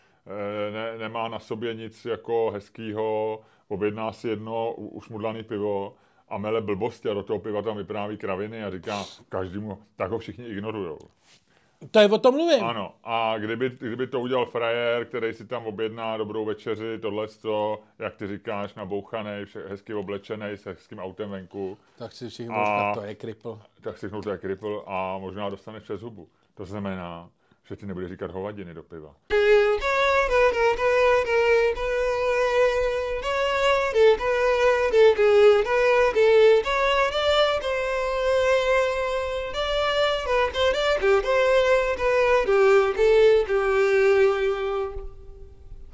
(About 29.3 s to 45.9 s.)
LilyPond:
\new Staff \with { instrumentName = "violin" } { \time 4/4 \tempo 4 = 123 gis'4 cis''4 b'8 ais'8 b'4 | ais'4 b'2. | cis''4. a'8 b'4. a'8 | gis'4 b'4 a'4 cis''4 |
d''4 c''2.~ | c''4 d''4. b'8 c''8 d''8 | g'8 c''4. b'4 g'4 | a'4 g'2. | }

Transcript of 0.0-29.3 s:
eh, ne, nemá na sobě nic jako hezkýho, objedná si jedno ušmudlaný pivo a mele blbosti a do toho piva tam vypráví kraviny a říká každému, tak ho všichni ignorujou. to je o tom mluvím. Ano, a kdyby, kdyby to udělal frajer, který si tam objedná dobrou večeři, tohle, jak ty říkáš, nabouchaný, hezky oblečený, s hezkým autem venku, Tak si všichni A- to je kripl. tak si to je kripl a možná dostaneš přes hubu. To znamená, že ty nebudeš říkat hovadiny do piva.